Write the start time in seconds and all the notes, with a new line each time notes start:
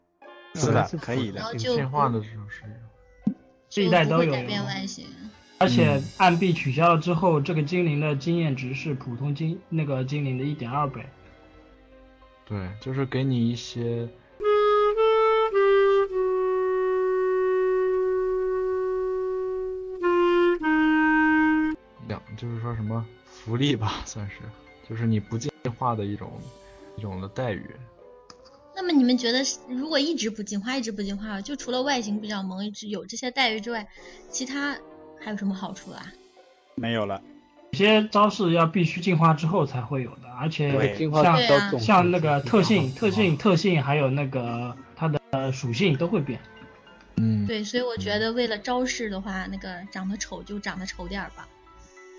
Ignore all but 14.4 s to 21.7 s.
14.40 G#4
14.94 A4
15.51 G4
16.07 F#4
20.00 F4
20.60 D#4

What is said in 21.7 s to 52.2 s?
两，就是说什么福利吧，算是。就是你不进化的一种一种的待遇。那么你们觉得，如果一直不进化，一直不进化，就除了外形比较萌，一直有这些待遇之外，其他还有什么好处啊？没有了。有些招式要必须进化之后才会有的，而且像像那个特性、特性、特性，还有那个它的属性都会变。嗯，对，所以我觉得为了招式的话，那个长得丑就长得丑点吧。